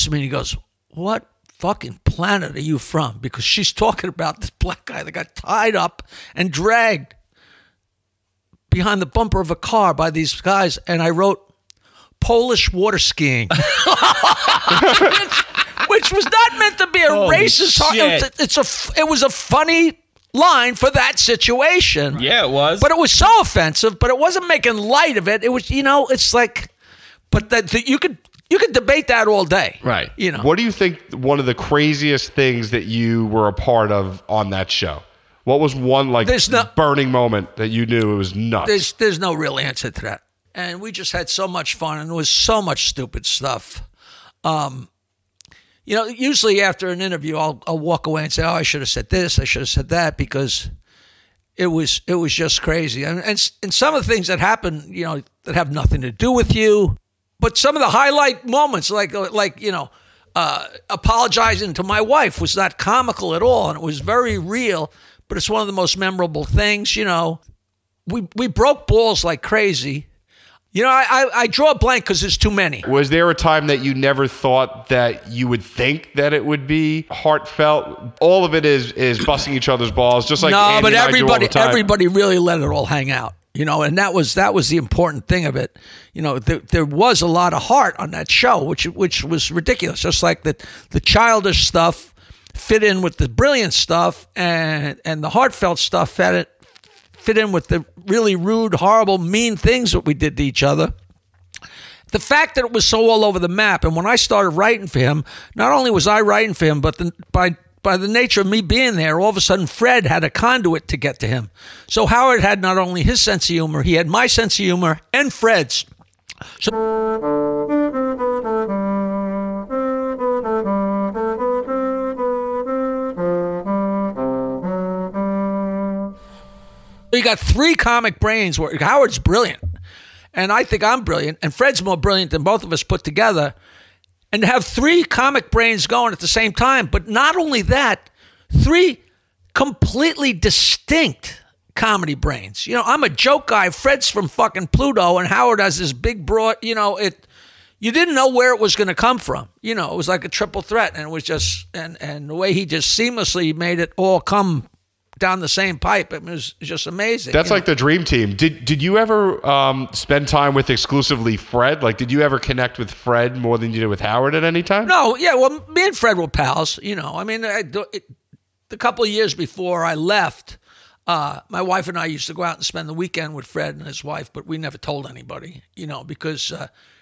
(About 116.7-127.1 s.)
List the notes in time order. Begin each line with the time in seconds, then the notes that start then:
116.70 A3
117.20 D3
117.66 D4
117.91 C4
118.17 B3
118.43 A3
118.66 G3
119.69 C4
120.17 B3
120.42 A3
120.63 G3
121.13 A3
121.37 B3
121.66 C4
122.15 B3
122.64 C4
123.16 F3
123.64 G3
124.14 C3
124.61 F#3
125.12 G3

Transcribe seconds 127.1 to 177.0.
you got three comic brains. Where Howard's brilliant, and I think I'm brilliant, and Fred's more brilliant than both of us put together. And have three comic brains going at the same time, but not only that, three completely distinct comedy brains. You know, I'm a joke guy. Fred's from fucking Pluto, and Howard has this big broad. You know, it. You didn't know where it was going to come from. You know, it was like a triple threat, and it was just and and the way he just seamlessly made it all come down the same pipe. It was just amazing. That's you know? like the dream team. Did did you ever um, spend time with exclusively Fred? Like, did you ever connect with Fred more than you did with Howard at any time? No, yeah. Well, me and Fred were pals. You know, I mean, I, it, the couple of years before I left, uh, my wife and I used to go out and spend the weekend with Fred and his wife, but we never told anybody. You know, because uh,